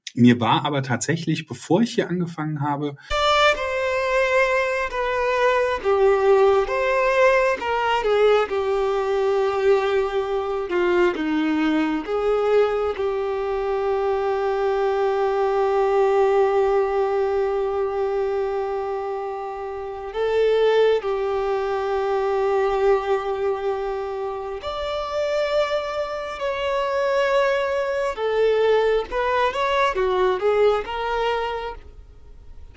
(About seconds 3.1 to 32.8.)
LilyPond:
\new Staff \with { instrumentName = "violin" } { \time 4/4 \tempo 4 = 67 d''8 c''4. b'4 g'4 | c''4 ais'8 gis'8 g'2~ | g'8 f'8 dis'4 gis'4 g'4~ | g'1~ |
g'2. a'4 | g'1 | d''2 cis''2 | a'4 b'8 cis''8 fis'8 gis'8 ais'4 | }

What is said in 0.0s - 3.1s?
mir war aber tatsächlich, bevor ich hier angefangen habe,